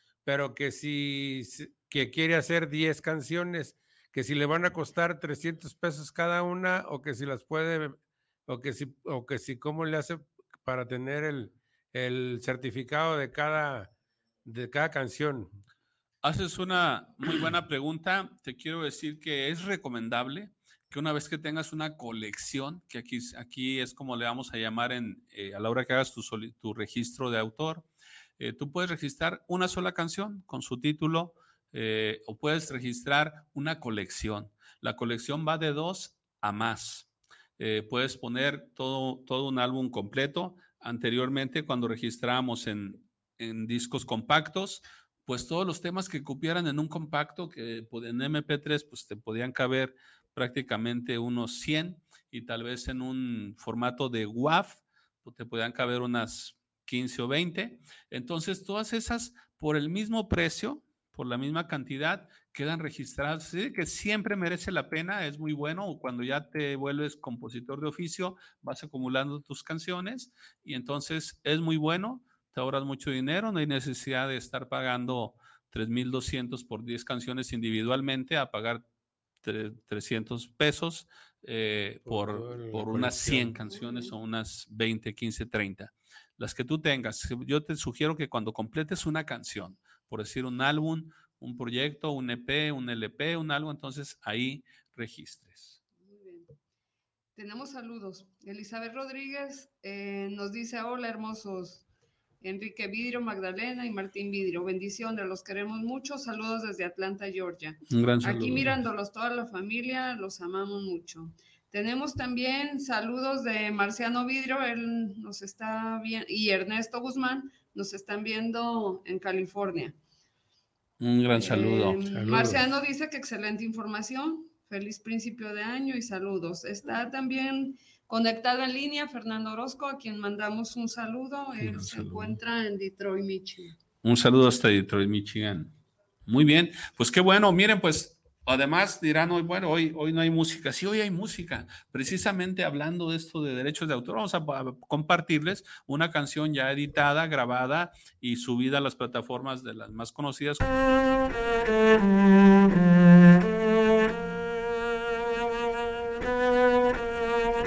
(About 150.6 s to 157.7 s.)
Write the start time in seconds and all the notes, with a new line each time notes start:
150.60 C4
151.31 A#3
151.66 A3
151.99 G3
152.74 F3
153.41 A3
154.09 A#3
156.24 B3
156.95 A#3